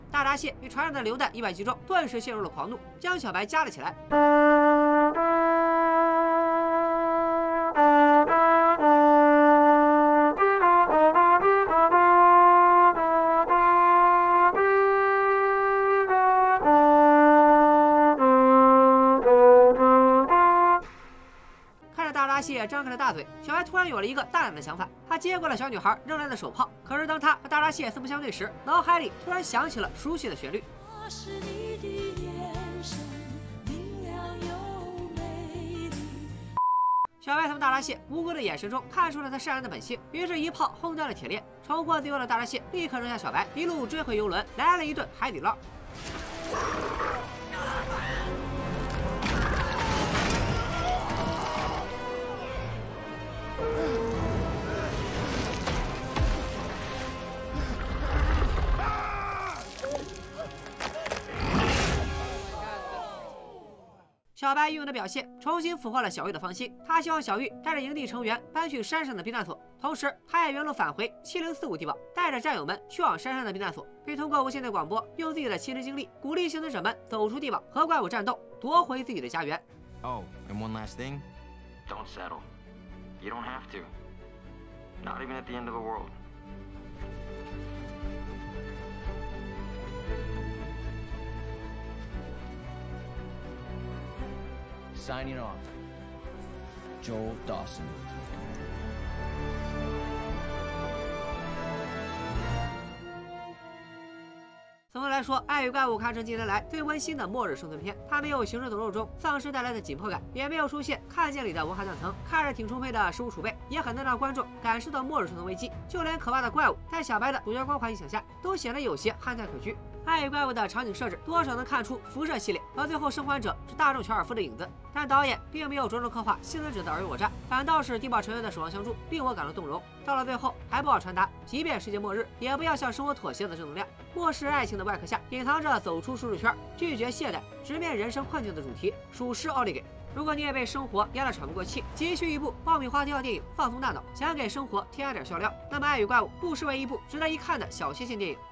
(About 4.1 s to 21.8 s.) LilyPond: \new Staff \with { instrumentName = "trombone" } { \time 4/4 \tempo 4 = 115 d'2 e'2~ | e'2. d'4 | e'4 d'2. | g'8 f'8 dis'8 f'8 g'8 e'8 f'4~ |
f'4 e'4 f'2 | g'2. fis'4 | d'2. c'4~ | c'4 b4 c'4 f'4 | }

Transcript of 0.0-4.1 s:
大闸蟹被船上的榴弹意外击中，顿时陷入了狂怒，将小白夹了起来。